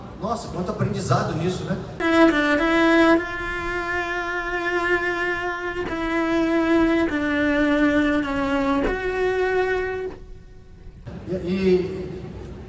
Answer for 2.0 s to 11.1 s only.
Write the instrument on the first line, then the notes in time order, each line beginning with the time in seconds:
cello
2.00 E4
2.30 D4
2.58 E4
3.17 F4
5.89 E4
7.09 D4
8.23 C#4
8.87 F#4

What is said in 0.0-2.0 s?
Nossa, quanto aprendizado nisso, né?